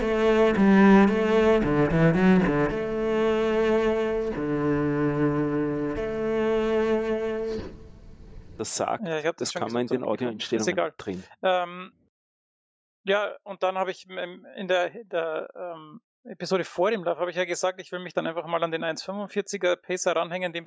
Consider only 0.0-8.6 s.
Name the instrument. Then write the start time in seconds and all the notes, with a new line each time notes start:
cello
0.00 A3
0.56 G3
1.08 A3
1.63 D3
1.91 E3
2.14 F#3
2.46 D3
2.70 A3
4.36 D3
5.96 A3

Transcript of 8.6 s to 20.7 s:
das sagt, ja, das, das kann man in den Audioeinstellungen abdrehen. Ähm, ja, und dann habe ich in der, in der ähm, Episode vor dem Lauf habe ich ja gesagt, ich will mich dann einfach mal an den 1,45er Pacer ranhängen, dem